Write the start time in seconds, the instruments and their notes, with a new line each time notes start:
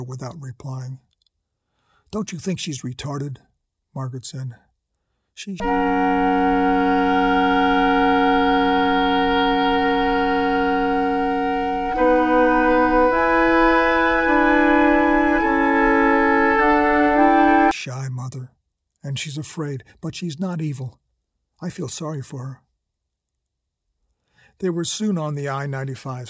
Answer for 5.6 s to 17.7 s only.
5.60 bassoon F#3, clarinet C#4, oboe A#4, flute F#5
11.94 bassoon B3, clarinet D#4, oboe B4
13.09 bassoon E4, clarinet E4, flute G#5
14.26 bassoon D4
15.41 bassoon C#4, oboe A4
16.57 bassoon D4, clarinet D4, flute F#5
17.16 clarinet E4, flute G5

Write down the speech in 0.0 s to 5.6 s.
without replying. Don't you think she's retarded? Margaret said. She's